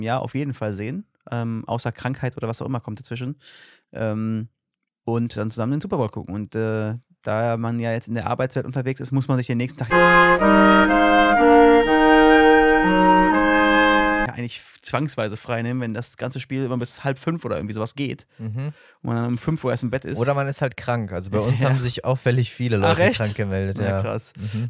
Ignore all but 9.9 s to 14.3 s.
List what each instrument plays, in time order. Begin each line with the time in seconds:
9.90 bassoon F3, clarinet F4, oboe G#4, flute C5
10.37 bassoon G3, clarinet D#4, oboe A#4, flute D#5
10.87 bassoon G#3, oboe C5, flute F5
11.35 bassoon A#3, clarinet D4, oboe A#4
11.83 bassoon D#3, clarinet D#4, flute G5
12.82 bassoon F#3, flute A#5
13.30 bassoon G#3, oboe C5, flute G#5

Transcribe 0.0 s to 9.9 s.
Jahr auf jeden Fall sehen. Ähm, außer Krankheit oder was auch immer kommt dazwischen. Ähm, und dann zusammen den Super Bowl gucken. Und äh, da man ja jetzt in der Arbeitswelt unterwegs ist, muss man sich den nächsten Tag